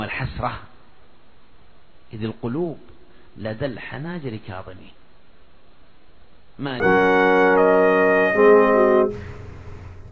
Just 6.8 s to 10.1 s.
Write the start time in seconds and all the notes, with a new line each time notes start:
6.80 F#3 C#4 A#4 F#5
7.56 D#5
8.33 G#3 C4 G#4
8.74 F#4